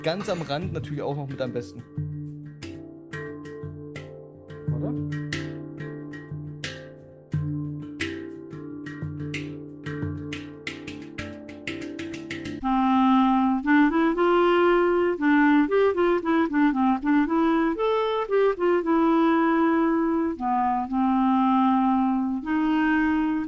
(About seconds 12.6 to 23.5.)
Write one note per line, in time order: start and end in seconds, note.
12.62 13.64 C4
13.64 13.89 D4
13.89 14.14 E4
14.14 15.17 F4
15.17 15.68 D4
15.68 15.94 G4
15.94 16.20 F4
16.22 16.48 E4
16.49 16.72 D4
16.72 16.98 C4
17.02 17.26 D4
17.26 17.75 E4
17.75 18.27 A4
18.28 18.54 G4
18.57 18.82 F4
18.82 20.36 E4
20.36 20.88 B3
20.88 22.42 C4
22.42 23.46 D#4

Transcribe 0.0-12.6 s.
ganz am Rand natürlich auch noch mit am besten.